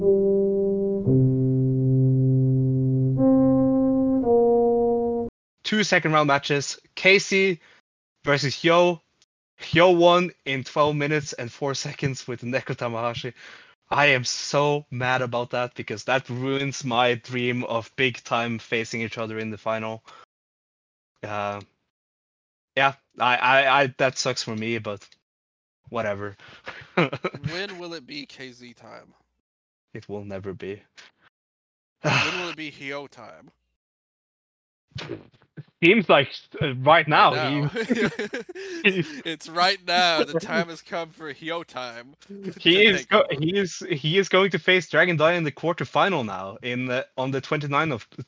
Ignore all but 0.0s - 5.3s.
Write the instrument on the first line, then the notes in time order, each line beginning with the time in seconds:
tuba
0.00 G3
1.06 C3
3.16 C4
4.22 A#3